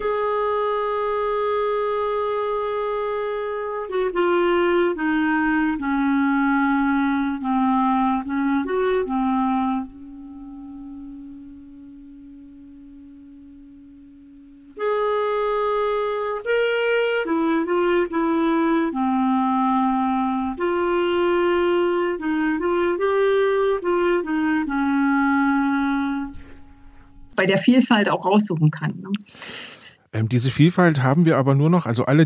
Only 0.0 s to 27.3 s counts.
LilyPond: \new Staff \with { instrumentName = "clarinet" } { \time 4/4 \tempo 4 = 73 gis'1~ | gis'8. fis'16 f'4 dis'4 cis'4~ | cis'4 c'4 cis'8 fis'8 c'4 | cis'1~ |
cis'2 gis'2 | ais'4 e'8 f'8 e'4 c'4~ | c'4 f'2 dis'8 f'8 | g'4 f'8 dis'8 cis'2 | }